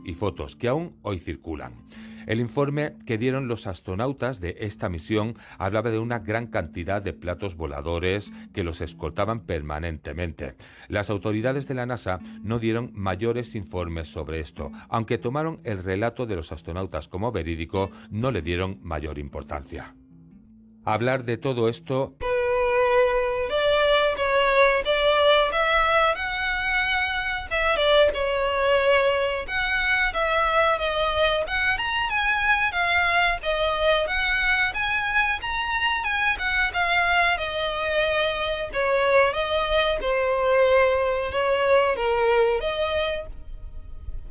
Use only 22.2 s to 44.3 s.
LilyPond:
\new Staff \with { instrumentName = "violin" } { \time 4/4 \tempo 4 = 91 b'2 d''4 cis''4 | d''4 e''4 fis''2 | e''8 d''8 cis''2 fis''4 | e''4 dis''4 fis''8 ais''8 gis''4 |
f''4 dis''4 fis''4 gis''4 | ais''4 gis''8 fis''8 f''4 dis''4~ | dis''4 cis''4 dis''4 c''4~ | c''4 cis''4 ais'4 dis''4 | }